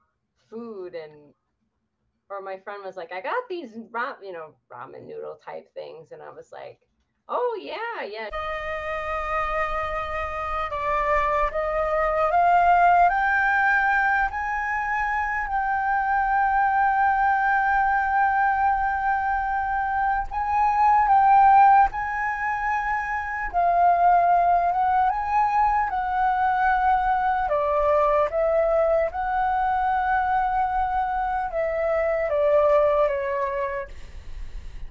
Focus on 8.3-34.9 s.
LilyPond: \new Staff \with { instrumentName = "flute" } { \time 4/4 \tempo 4 = 75 dis''2. d''4 | dis''4 f''4 g''4. gis''8~ | gis''4 g''2.~ | g''2. gis''4 |
g''4 gis''2 f''4~ | f''8 fis''8 gis''4 fis''2 | d''4 e''4 fis''2~ | fis''4 e''4 d''4 cis''4 | }